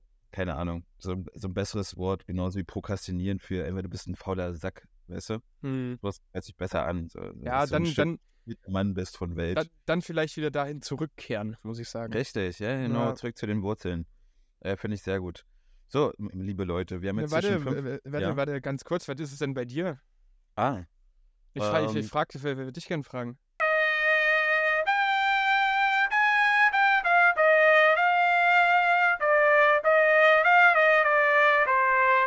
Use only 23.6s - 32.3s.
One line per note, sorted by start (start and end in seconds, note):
23.60 24.84 D#5
24.86 26.09 G5
26.10 26.72 G#5
26.72 27.03 G5
27.04 27.35 F5
27.36 27.96 D#5
27.96 29.19 F5
29.20 29.81 D5
29.84 30.44 D#5
30.44 30.74 F5
30.74 31.04 D#5
31.04 31.66 D5
31.66 32.27 C5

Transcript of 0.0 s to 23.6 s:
keine Ahnung, so, so ein besseres Wort, genauso wie Prokrastinieren für, entweder du bist ein fauler Sack weißt du? Hm. Das hört sich besser an. So, Ja, dann, Stück dann, Mann bist von Welt. dann, dann vielleicht wieder dahin zurückkehren, muss ich sagen. Richtig, ja, genau, Ja. zurück zu den Wurzeln. Äh, Finde ich sehr gut. So, liebe Leute, wir haben jetzt warte, fünf... warte, ja. warte, ganz kurz, was ist es denn bei dir? Ah, Ich, frage, ich, Ähm. ich fragte, wer würde dich gerne fragen?